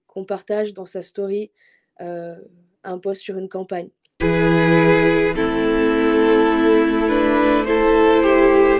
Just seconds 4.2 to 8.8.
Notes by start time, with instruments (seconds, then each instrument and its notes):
4.20 cello E3, viola E4, violin G#4 B4
5.35 cello A3, viola C4, violin E4 A4
7.07 viola D4, violin B4
7.64 viola E4, violin A4 C5
8.23 violin G4